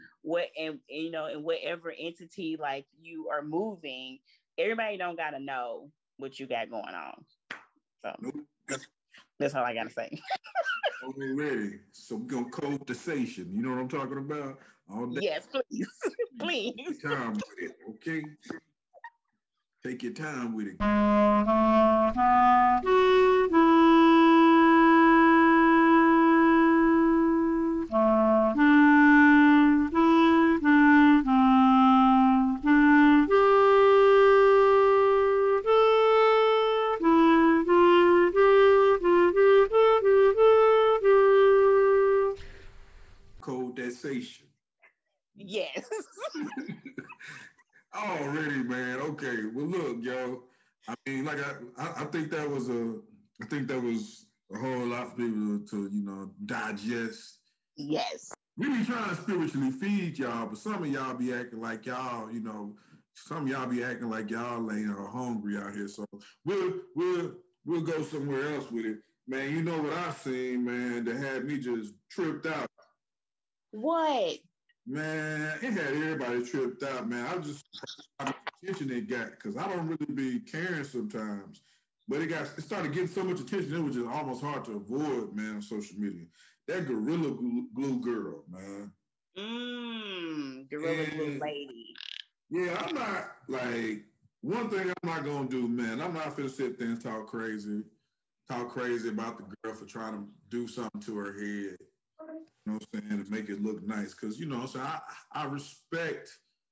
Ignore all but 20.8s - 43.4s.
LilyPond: \new Staff \with { instrumentName = "clarinet" } { \time 4/4 \tempo 4 = 89 gis4 a4 b4 fis'4 | e'1~ | e'2~ e'8 a4 d'8~ | d'4. e'4 d'4 c'8~ |
c'4. d'4 g'4.~ | g'2 a'2 | e'4 f'4 g'4 f'8 g'8 | a'8 g'8 a'4 g'2 | }